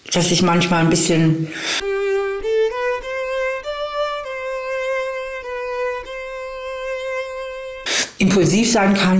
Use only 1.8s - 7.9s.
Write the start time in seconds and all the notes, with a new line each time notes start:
1.80 G4
2.42 A4
2.70 B4
3.02 C5
3.63 D5
4.24 C5
5.43 B4
6.05 C5